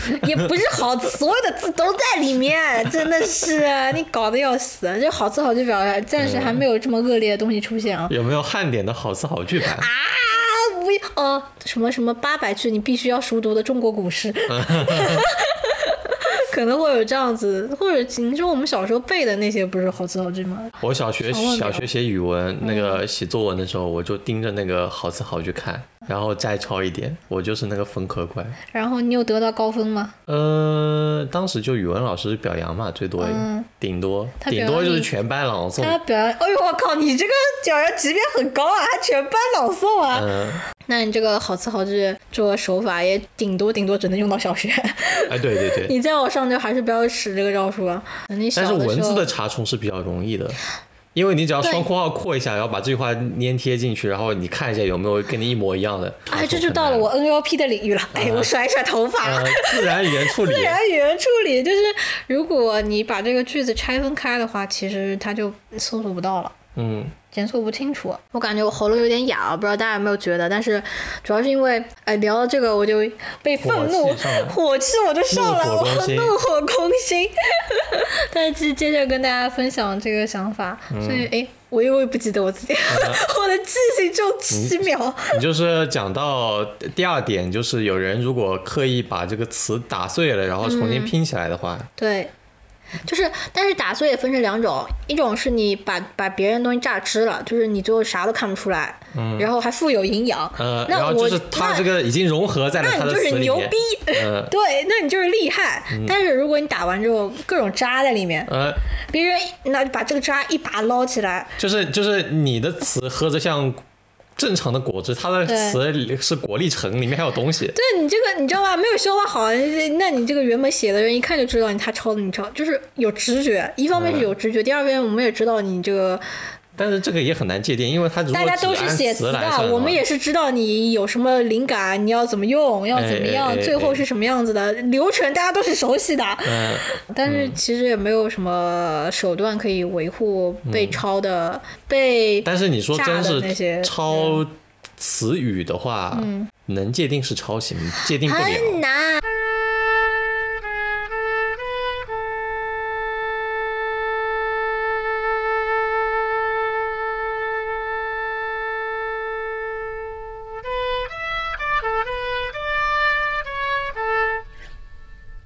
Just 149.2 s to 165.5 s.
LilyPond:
\new Staff \with { instrumentName = "oboe" } { \time 4/4 \tempo 4 = 126 a'2. gis'4 | a'4 b'4 a'2~ | a'1~ | a'1~ |
a'1~ | a'1 | b'4 e''4 d''8 a'8 b'4 | d''2 cis''4 a'4 | }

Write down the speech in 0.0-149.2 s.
也不是好字，所有的字都在里面，真的是你搞得要死。就好词好句表暂时还没有这么恶劣的东西出现啊。有没有汉典的好词好句版？啊，不要哦，什么什么八百句你必须要熟读的中国古诗，可能会有这样子，或者你说我们小时候背的那些不是好词好句吗？我小学小学写语文，那个写作文的时候，我就盯着那个好词好句看，然后再抄一点。我就是那个分科怪。然后你有得到高分吗？呃，当时就语文老师表扬嘛，最多嗯顶多顶多就是全班朗诵。他表扬，哎呦我靠，你这个表扬级别很高啊，还全班朗诵啊。嗯，那你这个好词好句做手法也顶多顶多只能用到小学，哎，对对对。你再往上就还是不要使这个招数了。等你小但是文字的查重是比较容易的，因为你只要双括号括一下，然后把这句话粘贴进去，然后你看一下有没有跟你一模一样的。哎，这就到了我 NLP 的领域了。哎，我甩一甩头发。呃自然语言处理自。然语言处理就是，如果你把这个句子拆分开的话，其实它就搜索不到了。嗯，检索不清楚，我感觉我喉咙有点哑，不知道大家有没有觉得？但是主要是因为，哎，聊到这个我就被愤怒火气我就上来，我怒火攻心。但是接接着跟大家分享这个想法，所以哎，我又不记得我自己，我的记性只有七秒。你 就是讲到第二点，就是有人如果刻意把这个词打碎了，然后重新拼起来的话，对，就是，但是打碎也分成两种，一种是你把把别人东西榨汁了，就是你最后啥都看不出来，嗯，然后还富有营养，呃，那我然后就是它那这个已经融合在了那你就是牛逼，，嗯对，那你就是厉害。但是如果你打完之后各种渣在里面，呃，别人那把这个渣一把捞起来，就是就是你的词喝着像正常的果汁，它的词是果粒橙，里面还有东西。对你这个你知道吧？没有消化好，那你这个原本写的人一看就知道你他抄的，你抄就是有直觉。一方面是有直觉，第二遍我们也知道你这个但是这个也很难界定，因为它大家都是写词的，我们也是知道你有什么灵感，你要怎么用，要怎么样，哎哎哎最后是什么样子的流程，大家都是熟悉的。嗯，但是其实也没有什么手段可以维护被抄的、被。但是你说真是抄词语的话，能界定是抄袭吗？界定不了。很难，